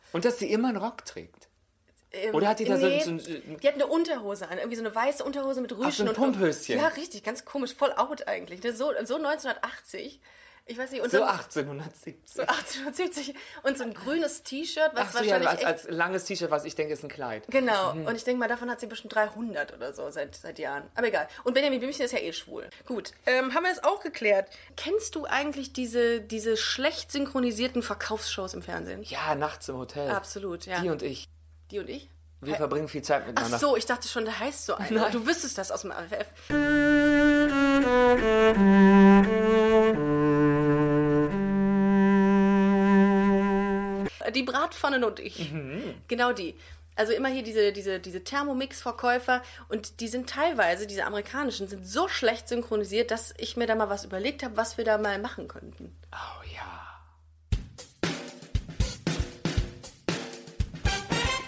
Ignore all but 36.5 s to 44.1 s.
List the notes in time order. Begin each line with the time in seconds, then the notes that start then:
36.50 D4
37.49 C#4
37.82 B3
38.20 A3
38.55 G3
39.24 A3
39.93 D3
41.29 G3